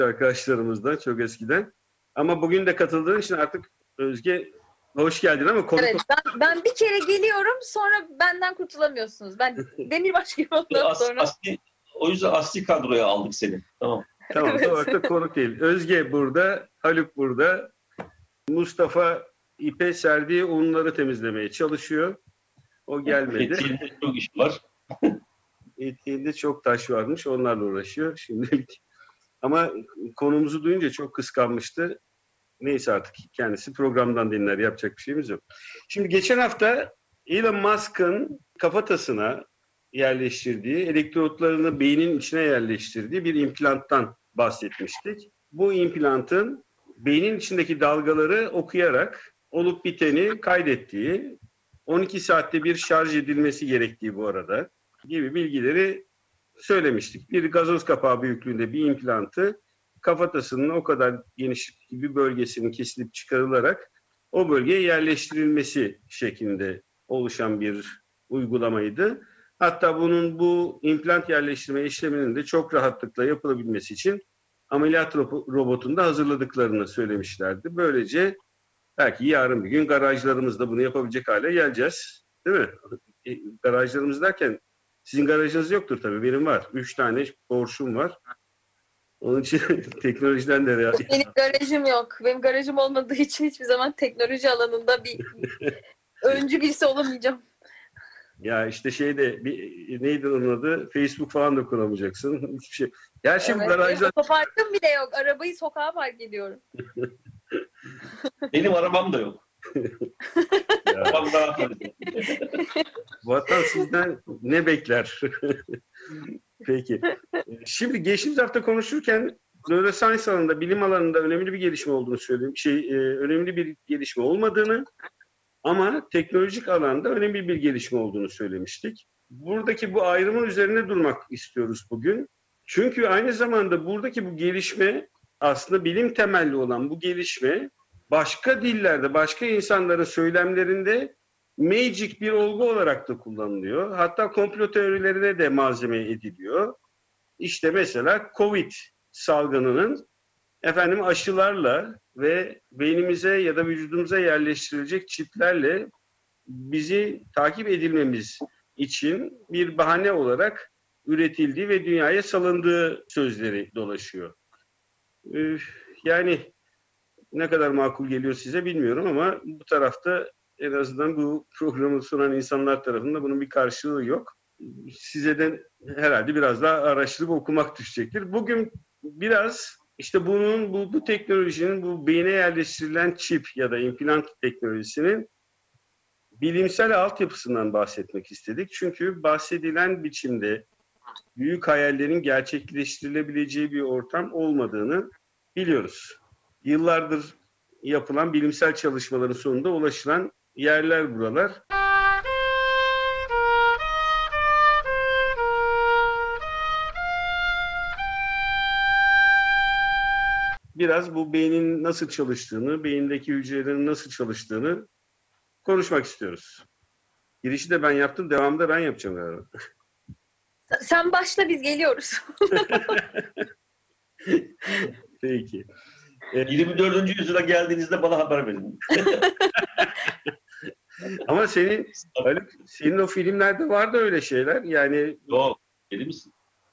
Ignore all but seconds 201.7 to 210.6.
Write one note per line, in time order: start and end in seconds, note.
201.70 202.21 G4
202.24 203.28 C5
203.29 203.78 A#4
203.78 204.30 D#5
204.31 204.83 D5
204.84 205.36 C5
205.36 206.40 A#4
206.40 206.92 D#5
206.94 207.97 F5
207.97 210.57 G5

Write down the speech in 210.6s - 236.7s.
Biraz bu beynin nasıl çalıştığını, beyindeki hücrelerin nasıl çalıştığını konuşmak istiyoruz. Girişi de ben yaptım, devamında ben yapacağım galiba. Sen başla biz geliyoruz. Peki. Ee, 24. yüzyıla geldiğinizde bana haber verin. ama senin Haluk, senin o filmlerde vardı öyle şeyler. Yani Yok. Deli misin?